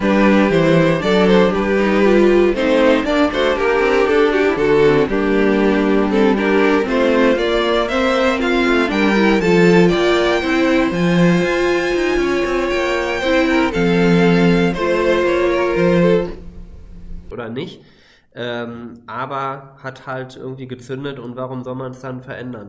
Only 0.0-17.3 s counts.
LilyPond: <<
  \new Staff \with { instrumentName = "violin" } { \time 4/4 \tempo 4 = 118 b'4 c''4 d''8 c''8 b'4~ | b'4 c''4 d''8 c''8 ais'4 | a'8 g'8 a'4 g'2 | a'8 ais'4 c''4 d''4 e''8~ |
e''8 f''4 g''4 a''4 g''8~ | g''4. gis''2~ gis''8~ | gis''4 g''2 f''4~ | f''4 c''4 cis''4 c''4 | }
  \new Staff \with { instrumentName = "violin" } { \time 4/4 g'2 a'4 g'4~ | g'4 c'4 d'8 fis'8 g'4~ | g'8 fis'16 e'16 fis'4 d'2~ | d'8 g'4 f'2 c''8~ |
c''8 f'4 ais'4 a'4 d''8~ | d''8 c''2.~ c''8 | cis''2 c''8 ais'8 a'4~ | a'4 c''4. ais'4 a'8 | }
  \new Staff \with { instrumentName = "viola" } { \time 4/4 d'4 e'4 d'4. dis'8 | f'4 dis'4 d'2~ | d'4. c'8 ais2 | c'8 d'4 c'4 ais4 c'8~ |
c'4. d'8 e'8 f'4.~ | f'8 e'4 f'2~ f'8~ | f'2 e'4 c'4~ | c'4 f'2. | }
  \new Staff \with { instrumentName = "cello" } { \time 4/4 g4 e4 fis4 g4~ | g4 a4 ais8 a8 ais8 c'8 | d'4 d4 g2~ | g4. a4 ais4.~ |
ais4 a8 g4 f4 ais8~ | ais8 c'4 f4 f'4 dis'8 | cis'8 c'8 ais4 c'4 f4~ | f4 a4 ais4 f4 | }
>>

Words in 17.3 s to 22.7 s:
oder nicht. Ähm, aber hat halt irgendwie gezündet und warum soll man es dann verändern?